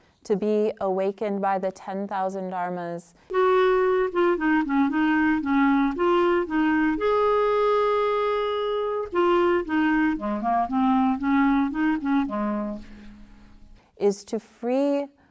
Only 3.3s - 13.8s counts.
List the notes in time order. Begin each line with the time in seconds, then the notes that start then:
3.30 F#4
4.12 F4
4.36 D#4
4.65 C#4
4.89 D#4
5.41 C#4
5.95 F4
6.46 D#4
6.97 G#4
9.12 F4
9.65 D#4
10.16 G#3
10.41 A#3
10.68 C4
11.18 C#4
11.70 D#4
12.01 C#4
12.25 G#3